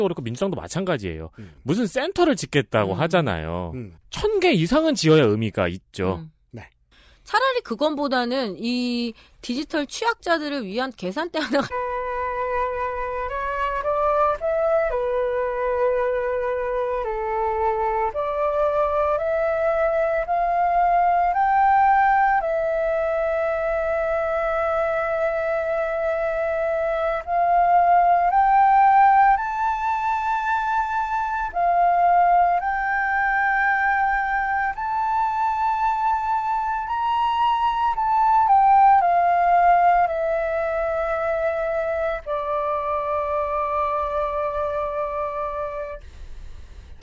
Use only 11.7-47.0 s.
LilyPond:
\new Staff \with { instrumentName = "flute" } { \time 4/4 \tempo 4 = 56 b'4. cis''8 d''8 e''8 b'4~ | b'4 a'4 d''4 e''4 | f''4 g''4 e''2~ | e''2~ e''8 f''4 g''8~ |
g''8 a''2 f''4 g''8~ | g''4. a''2 ais''8~ | ais''8 a''8 g''8 f''4 e''4.~ | e''8 d''2.~ d''8 | }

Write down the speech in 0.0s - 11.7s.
그렇고 민주당도 마찬가지예요. 무슨 센터를 짓겠다고 하잖아요. 음. 천개 이상은 지어야 의미가 있죠. 음. 차라리 그건보다는 이 디지털 취약자들을 위한 계산대 하나가